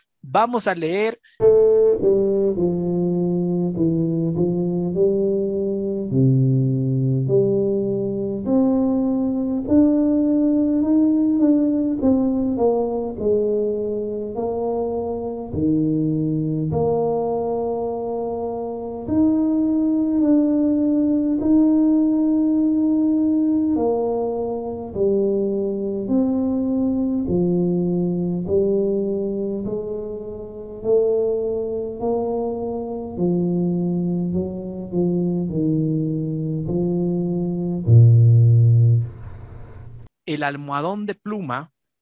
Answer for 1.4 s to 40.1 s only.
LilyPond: \new Staff \with { instrumentName = "tuba" } { \time 4/4 \tempo 4 = 51 a8 g8 f4 e8 f8 g4 | c4 g4 c'4 d'4 | dis'8 d'8 c'8 ais8 gis4 ais4 | dis4 ais2 dis'4 |
d'4 dis'2 ais4 | g4 c'4 f4 g4 | gis4 a4 ais4 f4 | fis8 f8 dis4 f4 ais,4 | }